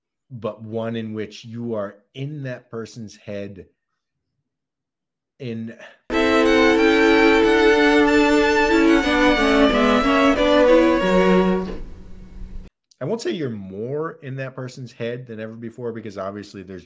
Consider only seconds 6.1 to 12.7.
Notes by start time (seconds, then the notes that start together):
6.10 C4 E4 A4 E5
6.45 F#5
6.76 C#4 G5
7.44 D4 F#5
7.74 D4
8.06 A5
8.69 C#4 E4
8.87 F#5
9.03 B3 D4 D5
9.36 A3 C#4
9.70 G#3 B3 E5
10.01 A#3 C#4 C#5
10.35 B3 D4 B4 D5
10.66 E4 C#5
10.98 F#3 F#4 A#4